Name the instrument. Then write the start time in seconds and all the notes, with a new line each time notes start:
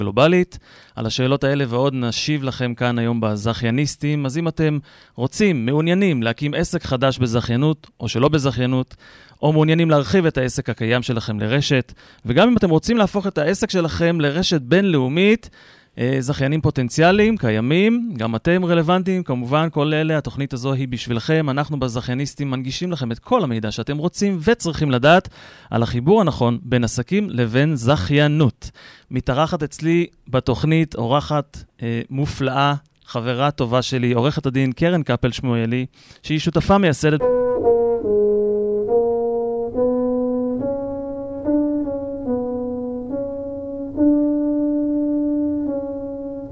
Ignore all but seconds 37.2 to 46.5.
tuba
37.20 B3
37.63 A#3
38.02 G#3
38.87 A#3
39.74 B3
40.59 C#4
41.44 D4
41.83 C#4
42.25 B3
43.09 C#4
43.96 D4
45.66 C#4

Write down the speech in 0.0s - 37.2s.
גלובלית? על השאלות האלה ועוד נשיב לכם כאן היום בזכייניסטים. אז אם אתם רוצים, מעוניינים להקים עסק חדש בזכיינות או שלא בזכיינות, או מעוניינים להרחיב את העסק הקיים שלכם לרשת, וגם אם אתם רוצים להפוך את העסק שלכם לרשת בינלאומית, זכיינים פוטנציאליים, קיימים, גם אתם רלוונטיים, כמובן כל אלה, התוכנית הזו היא בשבילכם. אנחנו בזכייניסטים מנגישים לכם את כל המידע שאתם רוצים וצריכים לדעת על החיבור הנכון בין עסקים לבין זכיינות. מתארחת אצלי בתוכנית אורחת אה, מופלאה, חברה טובה שלי, עורכת הדין קרן קפל שמואלי, שהיא שותפה מייסדת